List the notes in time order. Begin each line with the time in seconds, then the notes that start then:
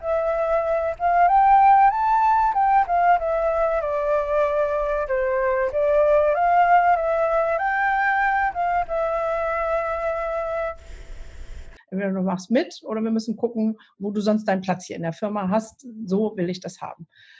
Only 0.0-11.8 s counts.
0.00 E5
0.98 F5
1.27 G5
1.90 A5
2.53 G5
2.87 F5
3.18 E5
3.81 D5
5.07 C5
5.72 D5
6.34 F5
6.96 E5
7.58 G5
8.53 F5
8.87 E5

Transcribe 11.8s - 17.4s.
Entweder du machst mit oder wir müssen gucken, wo du sonst deinen Platz hier in der Firma hast. So will ich das haben.